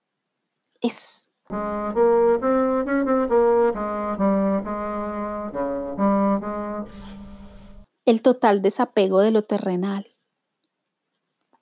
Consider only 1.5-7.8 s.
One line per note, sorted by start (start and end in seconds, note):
1.50 1.94 G#3
1.94 2.38 A#3
2.41 2.85 C4
2.85 3.05 C#4
3.05 3.27 C4
3.28 3.73 A#3
3.74 4.17 G#3
4.17 4.62 G3
4.64 5.52 G#3
5.52 5.96 C#3
5.97 6.40 G3
6.40 6.84 G#3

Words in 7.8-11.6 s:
el total desapego de lo terrenal.